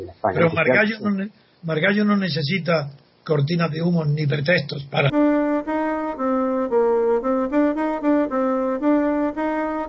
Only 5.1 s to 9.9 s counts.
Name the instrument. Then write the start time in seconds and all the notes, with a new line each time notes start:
bassoon
5.10 D4
5.66 D#4
6.17 C4
6.69 A#3
7.21 C4
7.51 D4
7.75 D#4
8.02 D4
8.29 C4
8.80 D4
9.35 D#4